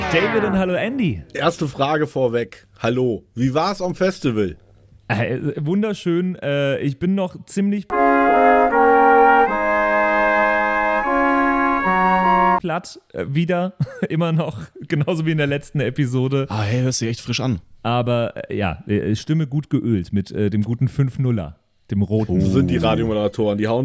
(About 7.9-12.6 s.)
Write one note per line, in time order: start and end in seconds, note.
7.90 8.31 C#4
7.90 8.29 F4
7.90 8.69 G#4
7.90 8.71 F5
8.30 8.70 C4
8.30 8.69 D#4
8.69 9.47 A#3
8.69 9.47 C#4
8.69 9.46 A#4
8.69 9.47 G5
9.46 11.03 G#3
9.46 11.05 D#4
9.46 11.02 C5
9.46 11.81 G#5
11.02 11.81 C#4
11.02 11.83 F4
11.02 12.58 C#5
11.82 12.59 F#3
11.82 12.22 F#4
11.82 12.59 A#5
12.22 12.59 F4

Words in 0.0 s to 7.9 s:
David und hallo Andy. Erste Frage vorweg. Hallo, wie war es am Festival? Äh, wunderschön. Äh, ich bin noch ziemlich